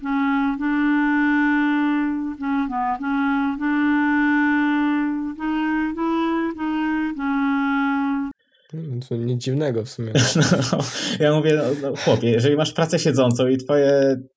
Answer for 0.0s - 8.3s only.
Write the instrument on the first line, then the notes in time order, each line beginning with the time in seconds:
clarinet
0.00 C#4
0.57 D4
2.38 C#4
2.67 B3
2.98 C#4
3.57 D4
5.36 D#4
5.93 E4
6.55 D#4
7.14 C#4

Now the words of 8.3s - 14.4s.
Hmm, to nic dziwnego w sumie. No, ja mówię, no, no, chłopie, jeżeli masz pracę siedzącą i twoje,